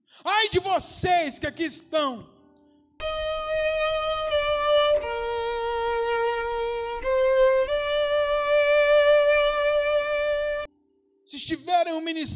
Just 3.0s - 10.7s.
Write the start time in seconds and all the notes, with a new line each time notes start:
3.00 D#5
4.30 D5
5.02 A#4
7.03 C5
7.67 D5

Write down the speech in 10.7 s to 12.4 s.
se estiverem um